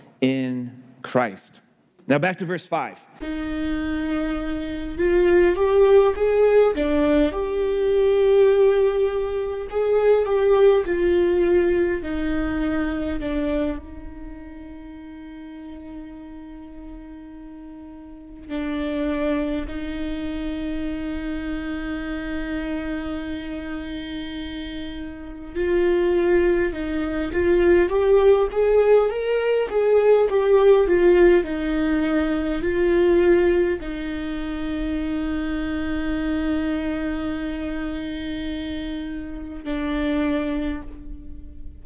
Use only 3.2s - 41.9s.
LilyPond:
\new Staff \with { instrumentName = "viola" } { \time 4/4 \tempo 4 = 51 dis'4. f'8 g'8 gis'8 d'8 g'8~ | g'4. gis'8 g'8 f'4 dis'8~ | dis'8 d'8 dis'2.~ | dis'4 d'4 dis'2~ |
dis'2. f'4 | dis'8 f'8 g'8 gis'8 ais'8 gis'8 g'8 f'8 | dis'4 f'4 dis'2~ | dis'2. d'4 | }